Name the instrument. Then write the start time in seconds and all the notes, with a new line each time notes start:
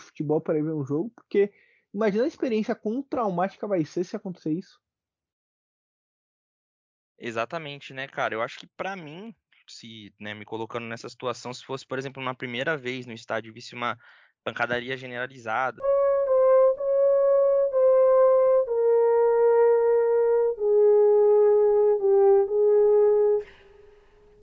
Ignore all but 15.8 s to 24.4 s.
horn
15.80 C#5
16.27 C5
16.77 C#5
17.72 C5
18.67 A#4
20.57 G#4
21.99 G4
22.47 G#4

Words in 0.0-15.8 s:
futebol para ir ver um jogo, porque imagina a experiência quão traumática vai ser se acontecer isso. Exatamente, né, cara? Eu acho que para mim, se, né, me colocando nessa situação, se fosse, por exemplo, uma primeira vez no estádio, visse uma pancadaria generalizada,